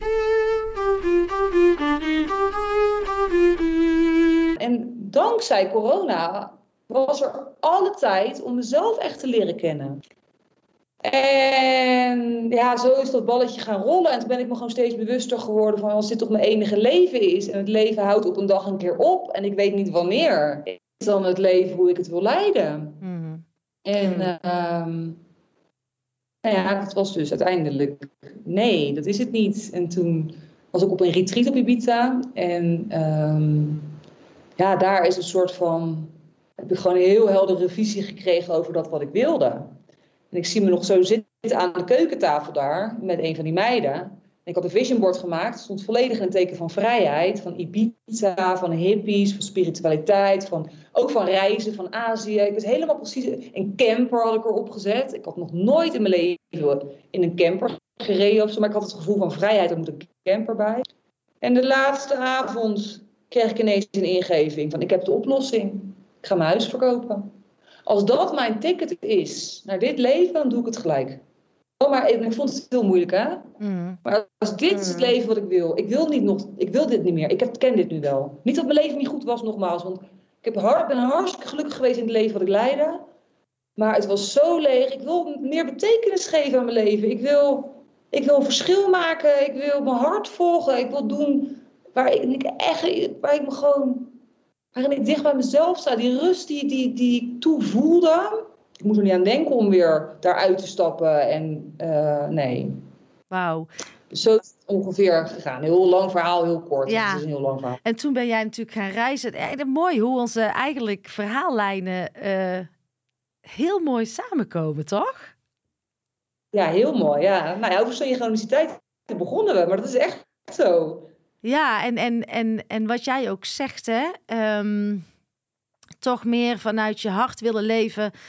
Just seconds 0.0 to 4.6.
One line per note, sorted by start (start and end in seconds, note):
0.01 0.75 A4
0.75 1.01 G4
1.03 1.28 F4
1.29 1.52 G4
1.52 1.77 F4
1.78 2.01 D4
2.01 2.26 D#4
2.28 2.52 G4
2.52 3.03 G#4
3.06 3.30 G4
3.30 3.56 F4
3.58 4.56 E4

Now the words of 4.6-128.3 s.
En dankzij corona was er alle tijd om mezelf echt te leren kennen. En ja, zo is dat balletje gaan rollen. En toen ben ik me gewoon steeds bewuster geworden van als dit toch mijn enige leven is. En het leven houdt op een dag een keer op. En ik weet niet wanneer. Is dan het leven hoe ik het wil leiden. Mhm. En ehm, nou ja, het was dus uiteindelijk nee, dat is het niet. En toen was ik op een retreat op Ibiza. En ehm, ja, daar is een soort van... heb ik gewoon een heel heldere visie gekregen over dat wat ik wilde. En ik zie me nog zo zitten aan de keukentafel daar met een van die meiden. En ik had een vision board gemaakt. Het stond volledig in een teken van vrijheid. Van Ibiza, van hippies, van spiritualiteit. Van, ook van reizen, van Azië. Ik was helemaal precies... Een camper had ik erop gezet. Ik had nog nooit in mijn leven in een camper gereden of zo. Maar ik had het gevoel van vrijheid. Er moet een camper bij. En de laatste avond kreeg ik ineens een ingeving van... Ik heb de oplossing. Ik ga mijn huis verkopen. Als dat mijn ticket is naar dit leven, dan doe ik het gelijk. Oh, maar ik vond het heel moeilijk, hè? Mhm. Maar als dit is het leven wat ik wil, ik wil, niet nog, ik wil dit niet meer. Ik heb, ken dit nu wel. Niet dat mijn leven niet goed was, nogmaals. Want ik heb hard, ben hartstikke gelukkig geweest in het leven wat ik leidde. Maar het was zo leeg. Ik wil meer betekenis geven aan mijn leven. Ik wil, ik wil een verschil maken. Ik wil mijn hart volgen. Ik wil doen waar ik, echt, waar ik me gewoon waarin ik dicht bij mezelf sta. Die rust die, die, die ik toe voelde. Ik moet er niet aan denken om weer daaruit te stappen. En uh, nee. Wauw. Zo is het ongeveer gegaan. Heel lang verhaal, heel kort. Ja. Het is een heel lang verhaal. En toen ben jij natuurlijk gaan reizen. Echt mooi hoe onze eigenlijk verhaallijnen uh, heel mooi samenkomen, toch? Ja, heel mooi. Ja. Nou ja, over synchroniciteit begonnen we, maar dat is echt zo. Ja, en, en, en, en wat jij ook zegt, hè, um, toch meer vanuit je hart willen leven.